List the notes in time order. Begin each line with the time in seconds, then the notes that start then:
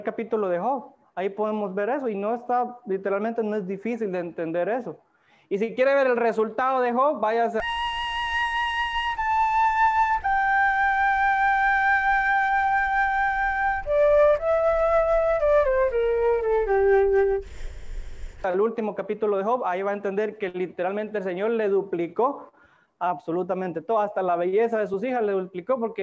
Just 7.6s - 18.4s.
7.60 A#5
9.16 A5
10.22 G5
13.85 D5
14.38 E5
15.40 D5
15.64 C5
15.91 A#4
16.42 A4
16.66 G4